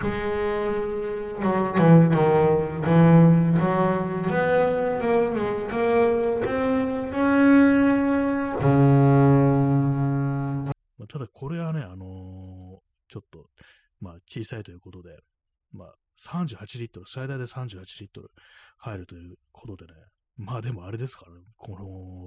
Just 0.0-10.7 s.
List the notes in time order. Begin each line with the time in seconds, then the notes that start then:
0.01 G#3
1.42 F#3
1.78 E3
2.13 D#3
2.86 E3
3.59 F#3
4.30 B3
5.00 A#3
5.35 G#3
5.71 A#3
6.45 C4
7.11 C#4
8.60 C#3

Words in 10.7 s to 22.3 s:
まあ、ただこれはね、あのー、ちょっとまあ、小さいということで、まあ、38リットル、最大で38リットル 入るということでね、まあでもあれですからね、こ